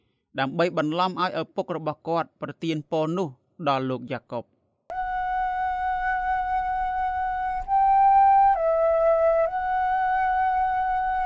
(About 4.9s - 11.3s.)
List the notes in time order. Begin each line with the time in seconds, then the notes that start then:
4.90 F#5
7.65 G5
8.55 E5
9.46 F#5